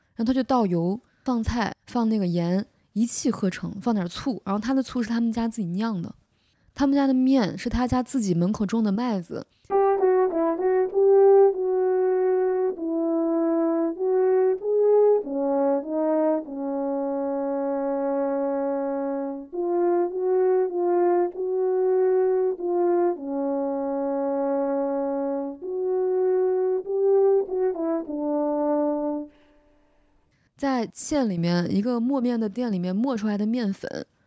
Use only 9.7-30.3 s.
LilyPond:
\new Staff \with { instrumentName = "horn" } { \time 4/4 \tempo 4 = 98 g'8 fis'8 e'8 fis'8 g'4 fis'4~ | fis'4 e'2 fis'4 | gis'4 cis'4 dis'4 cis'4~ | cis'1 |
f'4 fis'4 f'4 fis'4~ | fis'4 f'4 cis'2~ | cis'2 fis'2 | g'4 fis'8 e'8 d'2 | }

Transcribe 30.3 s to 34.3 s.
在县里面一个磨面的店里面磨出来的面粉。